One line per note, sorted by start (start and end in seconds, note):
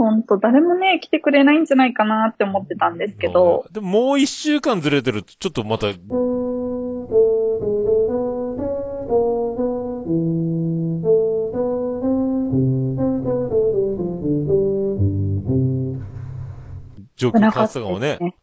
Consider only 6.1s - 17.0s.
6.10 7.08 B3
7.11 7.60 A3
7.60 7.85 G#3
7.85 8.08 A3
8.08 8.57 B3
8.57 9.06 C#4
9.08 9.56 A#3
9.56 10.05 B3
10.05 11.03 E3
11.03 11.52 A3
11.53 12.01 B3
12.01 12.50 C4
12.51 12.97 C3
12.97 13.22 C4
13.25 13.49 B3
13.50 13.72 A3
13.72 13.97 G3
13.98 14.21 F3
14.21 14.46 D3
14.47 14.96 G3
14.96 15.46 G2
15.47 15.96 C3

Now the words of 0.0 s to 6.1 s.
本当誰もね、来てくれないんじゃないかなって思ってたんですけど、でももう一週間ずれてると、ちょっとまた